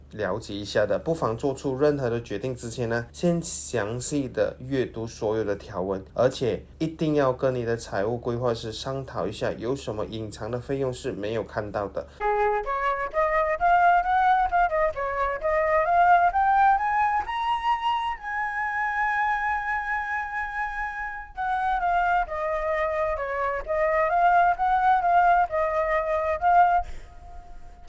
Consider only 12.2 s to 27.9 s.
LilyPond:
\new Staff \with { instrumentName = "flute" } { \time 4/4 \tempo 4 = 131 gis'4 cis''4 dis''4 f''4 | fis''4 f''8 dis''8 cis''4 dis''4 | f''4 g''4 gis''4 ais''4~ | ais''4 gis''2.~ |
gis''1 | fis''4 f''4 dis''2 | cis''4 dis''4 f''4 fis''4 | f''4 dis''2 f''4 | }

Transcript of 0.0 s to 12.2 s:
了解一下的，不妨做出任何的决定之前呢，先详细的阅读所有的条文，而且一定要跟你的财务规划师商讨一下，有什么隐藏的费用是没有看到的。